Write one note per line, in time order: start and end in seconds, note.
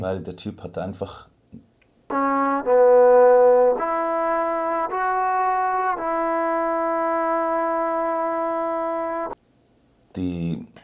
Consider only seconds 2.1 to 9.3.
2.10 2.64 C#4
2.64 3.75 B3
3.78 4.89 E4
4.90 5.97 F#4
5.97 9.30 E4